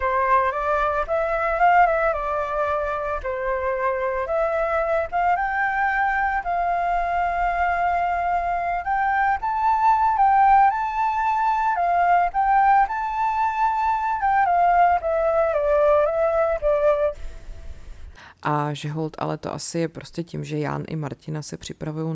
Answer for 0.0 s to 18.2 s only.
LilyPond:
\new Staff \with { instrumentName = "flute" } { \time 4/4 \tempo 4 = 112 c''4 d''4 e''4 f''8 e''8 | d''2 c''2 | e''4. f''8 g''2 | f''1~ |
f''8 g''4 a''4. g''4 | a''2 f''4 g''4 | a''2~ a''8 g''8 f''4 | e''4 d''4 e''4 d''4 | }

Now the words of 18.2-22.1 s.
a že hold, ale to asi je prostě tím, že Jan i Martina se připravují